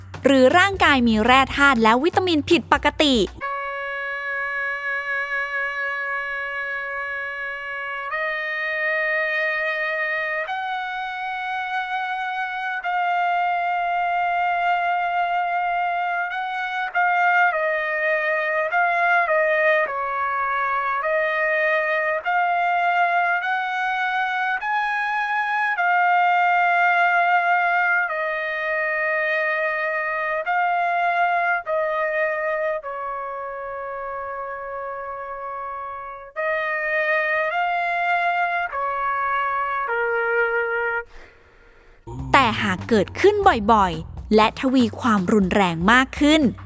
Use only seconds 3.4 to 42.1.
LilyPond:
\new Staff \with { instrumentName = "trumpet" } { \time 4/4 \tempo 4 = 51 cis''1 | dis''2 fis''2 | f''2. fis''8 f''8 | dis''4 f''8 dis''8 cis''4 dis''4 |
f''4 fis''4 gis''4 f''4~ | f''4 dis''2 f''4 | dis''4 cis''2. | dis''4 f''4 cis''4 ais'4 | }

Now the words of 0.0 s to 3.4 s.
หรือร่างกายมีแร่ธาตุและวิตามินผิดปกติ